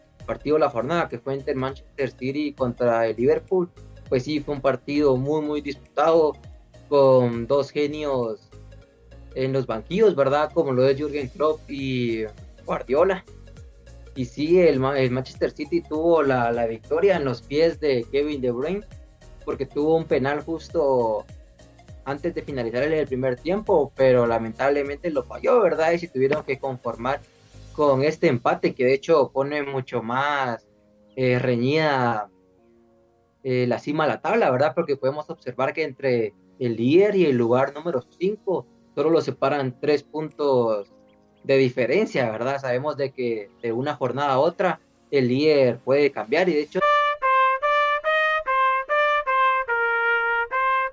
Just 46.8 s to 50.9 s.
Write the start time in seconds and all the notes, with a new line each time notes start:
46.80 D5
47.22 C5
47.61 D5
48.03 D#5
48.46 C5
48.88 D5
49.26 C5
49.67 A#4
50.51 C5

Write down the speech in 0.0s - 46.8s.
partido la jornada, que fue entre Manchester City contra el Liverpool, pues sí, fue un partido muy, muy disputado, con dos genios en los banquillos, ¿verdad? Como lo es Jürgen Klopp y Guardiola. Y sí, el, Manchester City tuvo la, la, victoria en los pies de Kevin De Bruyne, porque tuvo un penal justo antes de finalizar el primer tiempo, pero lamentablemente lo falló, ¿verdad? Y se tuvieron que conformar con este empate que de hecho pone mucho más eh, reñida eh, la cima de la tabla, ¿verdad? Porque podemos observar que entre el líder y el lugar número 5 solo lo separan tres puntos de diferencia, ¿verdad? Sabemos de que de una jornada a otra el líder puede cambiar y de hecho